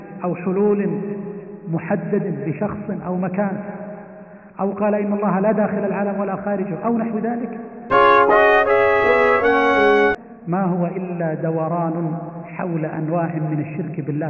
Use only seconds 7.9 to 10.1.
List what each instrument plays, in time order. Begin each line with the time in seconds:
7.90 tuba C#4, trombone F4, horn G#4, trumpet C#5
8.29 trombone F#4, trumpet D#5
8.63 trombone G#4, horn C#5, trumpet E5
9.04 tuba B3
9.40 tuba A#3, trombone C#4, trumpet F#5
9.75 tuba G#3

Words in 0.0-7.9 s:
أو حلول محدد لشخص أو مكان أو قال إن الله لا داخل العالم ولا خارجه أو نحو ذلك